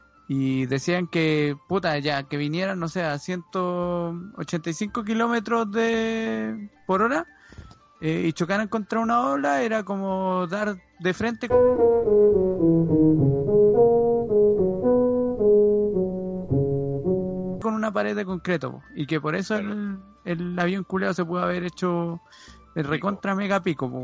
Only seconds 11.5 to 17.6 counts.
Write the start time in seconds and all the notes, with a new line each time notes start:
11.50 B3
11.77 A#3
12.04 G#3
12.32 F#3
12.59 E3
12.89 D#3
13.19 C#3
13.46 G#3
13.73 A#3
14.28 G#3
14.57 F#3
14.82 B3
15.38 G#3
15.93 F#3
16.50 C#3
17.04 F#3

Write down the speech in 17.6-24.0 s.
con una pared de concreto. po. Y que por eso el, el avión culeado se pudo haber hecho el recontra mega pico, pues,